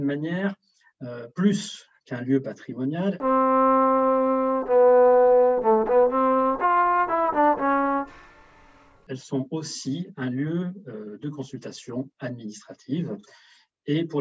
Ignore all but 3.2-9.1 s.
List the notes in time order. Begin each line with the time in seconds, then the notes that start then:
3.20 C4
4.66 B3
5.61 A3
5.87 B3
6.09 C4
6.60 F4
7.08 E4
7.33 D4
7.57 C#4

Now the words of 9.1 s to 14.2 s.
elles sont aussi un lieu de consultation administrative et pour